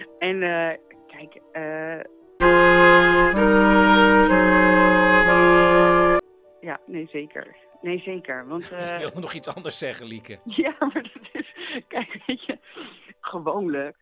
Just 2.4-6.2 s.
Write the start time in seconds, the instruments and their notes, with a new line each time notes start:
2.40 bassoon F3, clarinet F4, oboe G#4, flute C5
3.31 bassoon G3, clarinet D#4, oboe A#4
3.38 flute A#4
4.28 bassoon F#3, oboe G#4, flute C5
5.23 bassoon F3, clarinet F4, flute D5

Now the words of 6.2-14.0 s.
ja, nee, zeker. Nee, zeker. Want, eh, ik wilde nog iets anders zeggen, Lieke. Ja, maar dat is... Kijk, weet je, gewoonlijk...